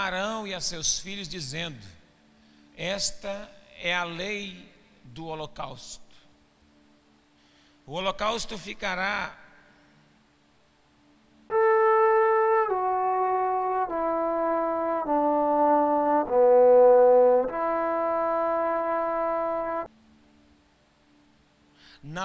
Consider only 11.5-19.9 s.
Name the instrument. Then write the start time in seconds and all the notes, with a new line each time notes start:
trombone
11.50 A4
12.69 F#4
13.88 E4
15.06 D4
16.28 B3
17.48 E4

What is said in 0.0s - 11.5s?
Arão e a seus filhos, dizendo: Esta é a lei do holocausto. O holocausto ficará